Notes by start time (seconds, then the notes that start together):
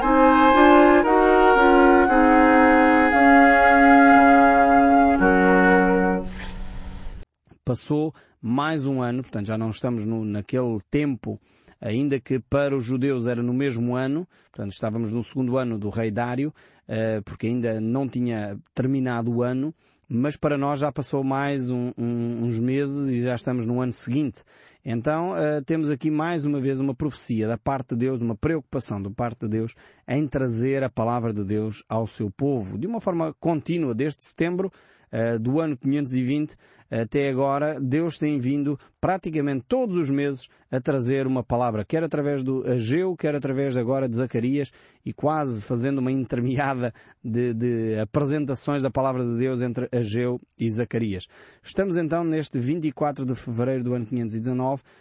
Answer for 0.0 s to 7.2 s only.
0.00 C4 D#4 C5 G#5
0.53 D4 F4
1.03 D#4 F#4 A#4 F#5
1.55 C#4 F4
2.08 C4 D#4 G#4
3.10 C#4 F5
4.14 C#3
5.18 F#3 F#4 A#4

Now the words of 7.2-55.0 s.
Passou mais um ano, portanto já não estamos no, naquele tempo, ainda que para os judeus era no mesmo ano, portanto estávamos no segundo ano do rei Dário, uh, porque ainda não tinha terminado o ano, mas para nós já passou mais um, um, uns meses e já estamos no ano seguinte. Então uh, temos aqui mais uma vez uma profecia da parte de Deus, uma preocupação da parte de Deus em trazer a palavra de Deus ao seu povo, de uma forma contínua, desde setembro do ano 520 até agora, Deus tem vindo praticamente todos os meses a trazer uma palavra, quer através do Ageu, quer através agora de Zacarias, e quase fazendo uma intermeada de, de apresentações da palavra de Deus entre Ageu e Zacarias. Estamos então neste 24 de fevereiro do ano 519,